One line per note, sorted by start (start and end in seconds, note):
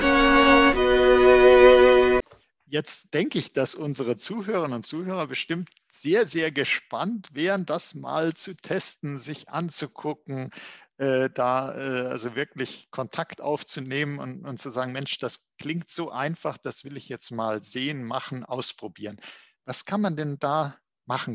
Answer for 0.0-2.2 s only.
0.00 0.73 A#3
0.00 0.73 C#4
0.00 0.73 C#5
0.00 0.74 F#5
0.73 2.20 B3
0.73 2.20 F#4
0.73 2.20 B4
0.73 2.20 D#5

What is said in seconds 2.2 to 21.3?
Jetzt denke ich, dass unsere Zuhörerinnen und Zuhörer bestimmt sehr, sehr gespannt wären, das mal zu testen, sich anzugucken, äh, da äh, also wirklich Kontakt aufzunehmen und, und zu sagen, Mensch, das klingt so einfach, das will ich jetzt mal sehen, machen, ausprobieren. Was kann man denn da machen?